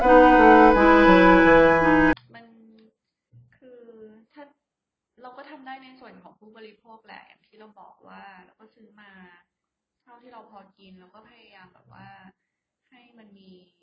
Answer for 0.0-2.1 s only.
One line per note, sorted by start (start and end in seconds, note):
0.00 0.36 B3
0.00 0.75 D#4
0.00 2.13 B4
0.00 0.71 F#5
0.36 0.72 A3
0.73 1.06 G#3
0.73 1.81 E4
0.73 2.13 G#5
1.06 1.42 F#3
1.44 2.13 E3
1.81 2.13 D#4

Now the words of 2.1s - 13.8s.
มันคือถ้าเราก็ทำได้ในส่วนของผู้บริโภคแหละอย่างที่เราบอกว่าเราก็ซื้อมาเท่าที่เราพอกินแล้วก็พยายามแบบว่าให้มันมี